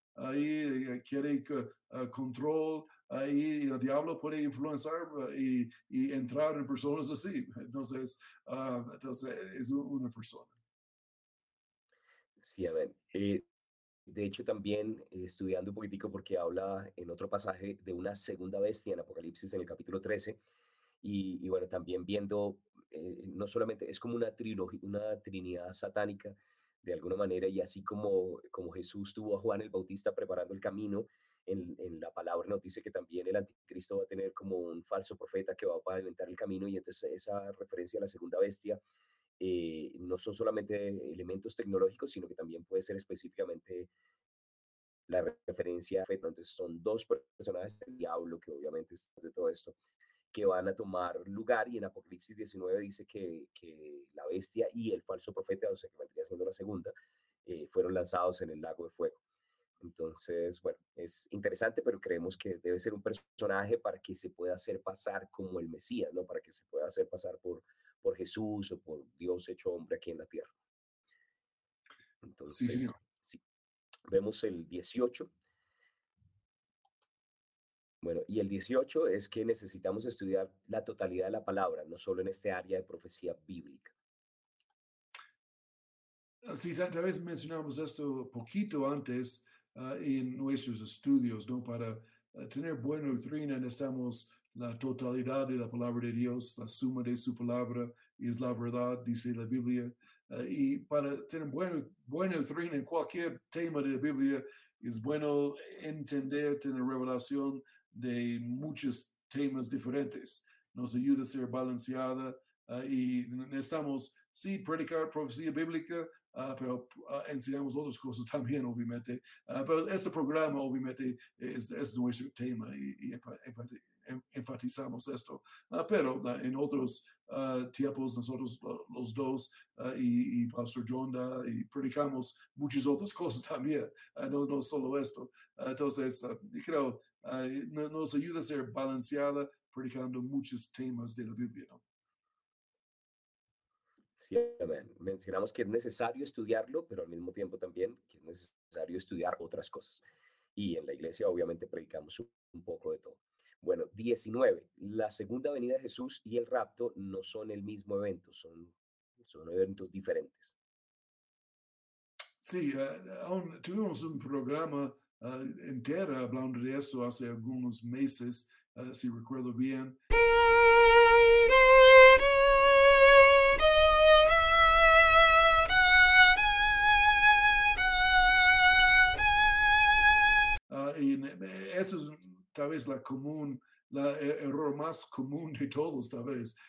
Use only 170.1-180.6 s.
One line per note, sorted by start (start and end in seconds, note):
170.11 171.48 A#4
171.48 172.18 C5
172.18 173.58 C#5
173.59 174.29 D#5
174.29 175.68 E5
175.68 176.36 F#5
176.36 177.76 G#5
177.77 179.16 F#5
179.17 180.57 G#5